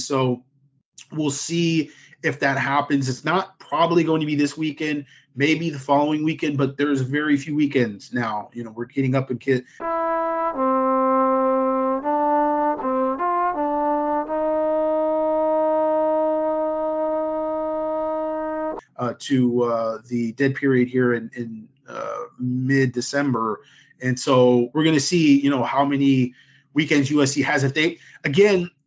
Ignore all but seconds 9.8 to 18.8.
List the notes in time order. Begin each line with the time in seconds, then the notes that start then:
9.80 E4
10.54 C4
12.02 D4
12.81 C4
13.18 F4
13.54 D4
14.26 D#4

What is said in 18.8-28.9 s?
uh, to uh, the dead period here in, in uh, mid December. And so we're going to see, you know, how many weekends USC has. If they, again,